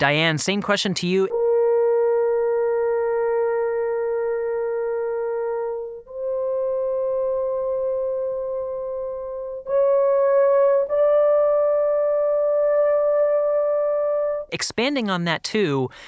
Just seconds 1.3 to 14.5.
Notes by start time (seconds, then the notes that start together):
1.30 A#4
6.06 C5
9.66 C#5
10.89 D5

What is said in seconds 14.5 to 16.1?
Expanding on that too,